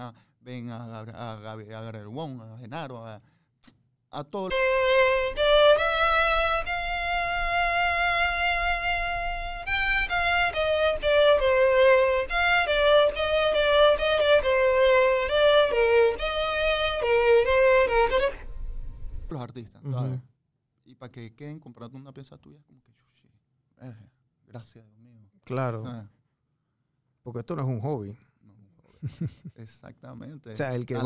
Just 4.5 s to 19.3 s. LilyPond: \new Staff \with { instrumentName = "violin" } { \time 4/4 \tempo 4 = 139 c''2 d''4 e''4~ | e''4 f''2.~ | f''1 | g''4 f''4 dis''4 d''4 |
c''2 f''4 d''4 | dis''4 d''4 dis''8 d''8 c''4~ | c''4 d''4 ais'4 dis''4~ | dis''4 ais'4 c''4 ais'8 c''16 cis''16 | }